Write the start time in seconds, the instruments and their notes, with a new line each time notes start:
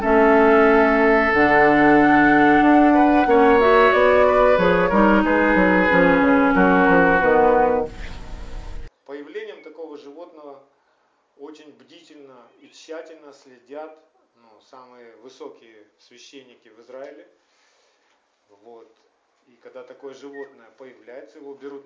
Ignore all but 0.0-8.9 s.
0.00 bassoon A3, clarinet C#4, oboe A4, flute E5
1.32 bassoon D3, clarinet D4, flute F#5
2.61 bassoon D4
2.94 oboe B4
3.26 bassoon A#3, clarinet C#4, oboe C#5
3.60 clarinet F#4, flute E5
3.92 bassoon B3, flute D5
4.27 oboe B4
4.56 bassoon F3, clarinet G#4, flute C#5
4.89 bassoon G3, clarinet D#4, oboe A#4
5.23 bassoon G#3, oboe G#4, flute B4
5.55 bassoon F#3
5.88 bassoon F3, clarinet C#4
6.20 bassoon C#3
6.54 bassoon F#3, oboe F#4, flute A#4
6.87 bassoon F3
7.20 bassoon D#3, clarinet B3, flute B4